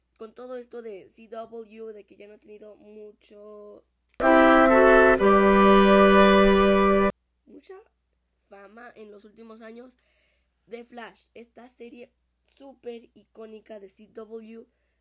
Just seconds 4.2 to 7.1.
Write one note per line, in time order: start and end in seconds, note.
4.20 5.18 C4
4.20 4.70 E4
4.20 4.69 G4
4.20 5.17 E5
4.69 5.18 F#4
4.69 5.17 A4
5.18 7.10 G3
5.18 7.10 G4
5.18 7.10 B4
5.18 7.10 D5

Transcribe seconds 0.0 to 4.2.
con todo esto de CW, de que ya no ha tenido mucho